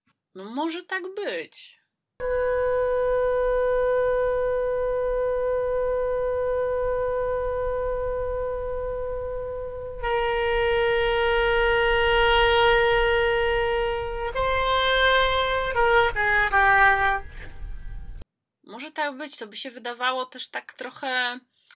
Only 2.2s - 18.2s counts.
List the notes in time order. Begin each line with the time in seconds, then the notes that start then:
2.20 B4
10.02 A#4
14.35 C5
15.74 A#4
16.14 G#4
16.51 G4